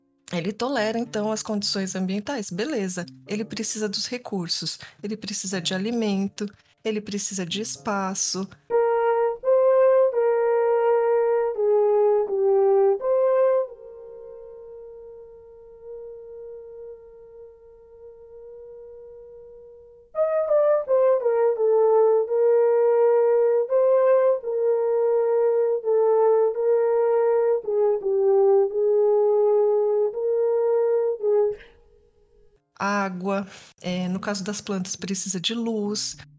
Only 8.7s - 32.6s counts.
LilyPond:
\new Staff \with { instrumentName = "horn" } { \time 4/4 \tempo 4 = 84 ais'4 c''4 ais'2 | gis'4 g'4 c''4 ais'4~ | ais'1~ | ais'1 |
dis''8 d''8 c''8 ais'8 a'4 ais'4~ | ais'4 c''4 ais'2 | a'4 ais'4. gis'8 g'4 | gis'2 ais'4. gis'8 | }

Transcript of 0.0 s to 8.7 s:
ele tolera então as condições ambientais, beleza. Ele precisa dos recursos, ele precisa de alimento, ele precisa de espaço,